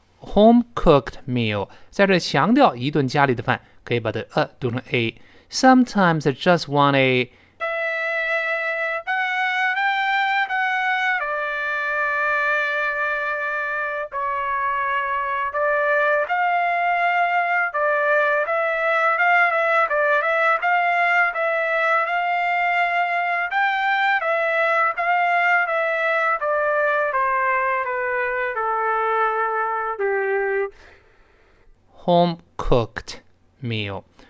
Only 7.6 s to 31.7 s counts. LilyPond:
\new Staff \with { instrumentName = "trumpet" } { \time 4/4 \tempo 4 = 83 e''2 fis''4 g''4 | fis''4 d''2.~ | d''4 cis''2 d''4 | f''2 d''4 e''4 |
f''8 e''8 d''8 e''8 f''4 e''4 | f''2 g''4 e''4 | f''4 e''4 d''4 c''4 | b'4 a'2 g'4 | }